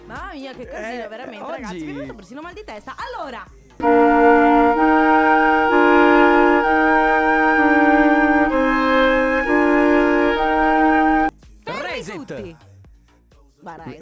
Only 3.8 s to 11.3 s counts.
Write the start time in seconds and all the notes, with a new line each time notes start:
3.80 A#3 D4 A#4 F5
4.74 D#4 G5
5.68 D4 F4 G#5
6.63 D#4 G5
7.56 D4
8.49 C4 C5 G#5
9.44 D4 F4 A#4
10.34 D#4 G5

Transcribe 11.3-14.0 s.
fermi Reset. tutti. Ma Reset.